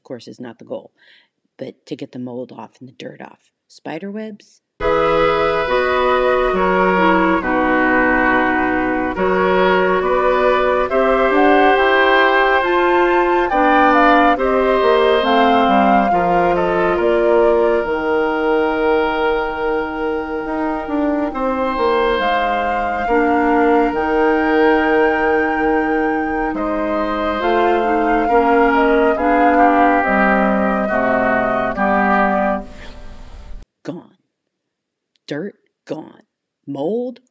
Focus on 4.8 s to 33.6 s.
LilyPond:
<<
  \new Staff \with { instrumentName = "flute" } { \time 4/4 \tempo 4 = 69 e''4 dis''4 cis''4 b'4~ | b'4 cis''4 d''4 e''8 fis''8 | g''4 a''4 g''8 f''8 dis''4 | f''4. dis''8 d''4 g''4~ |
g''1 | f''2 g''2~ | g''4 dis''4 f''4. dis''8 | f''4 dis''2 d''4 | }
  \new Staff \with { instrumentName = "oboe" } { \time 4/4 b'2 ais'4 fis'4~ | fis'4 ais'4 b'4 c''4~ | c''2 d''4 c''4~ | c''4 ais'8 a'8 ais'2~ |
ais'2. c''4~ | c''4 ais'2.~ | ais'4 c''2 ais'4 | gis'8 g'4. fis'4 g'4 | }
  \new Staff \with { instrumentName = "clarinet" } { \time 4/4 gis'4 fis'4. e'8 dis'4~ | dis'4 fis'2 g'4~ | g'4 f'4 d'4 g'4 | c'4 f'2 dis'4~ |
dis'1~ | dis'4 d'4 dis'2~ | dis'2 f'8 dis'8 cis'4 | d'4 g4 a4 b4 | }
  \new Staff \with { instrumentName = "bassoon" } { \time 4/4 e4 b4 fis4 b,4~ | b,4 fis4 b4 c'8 d'8 | e'4 f'4 b4 c'8 ais8 | a8 g8 f4 ais4 dis4~ |
dis2 dis'8 d'8 c'8 ais8 | gis4 ais4 dis2~ | dis4 gis4 a4 ais4 | b4 c'4 c4 g4 | }
>>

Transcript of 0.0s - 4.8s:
course is not the goal, but to get the mold off and the dirt off. Spider webs,